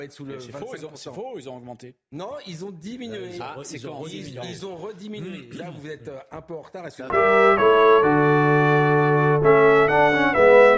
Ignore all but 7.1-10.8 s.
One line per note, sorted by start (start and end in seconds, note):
7.10 7.58 G3
7.10 7.57 G4
7.10 7.56 A#4
7.10 7.57 E5
7.57 8.02 A3
7.57 8.02 E4
7.57 10.31 A4
7.57 8.02 C#5
8.02 9.40 D3
8.02 9.41 F#4
8.02 9.41 D5
9.42 9.88 A3
9.42 9.89 C#4
9.42 9.88 E5
9.88 10.12 D4
9.88 10.35 D4
9.88 10.34 F#5
10.12 10.34 C#4
10.31 10.78 G#3
10.31 10.78 B3
10.31 10.77 B4
10.31 10.78 E5